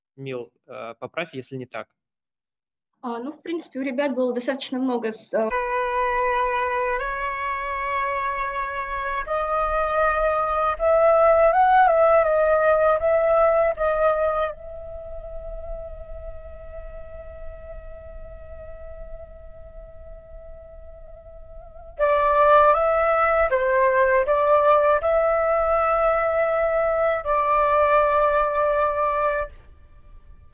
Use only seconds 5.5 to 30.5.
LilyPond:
\new Staff \with { instrumentName = "flute" } { \time 4/4 \tempo 4 = 80 b'2 cis''2~ | cis''4 dis''2 e''4 | fis''8 e''8 dis''4 e''4 dis''4 | e''1~ |
e''1~ | e''2 d''4 e''4 | c''4 d''4 e''2~ | e''4 d''2. | }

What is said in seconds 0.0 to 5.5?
Мил, поправь, если не так. А, ну, в принципе, у ребят было достаточно много э,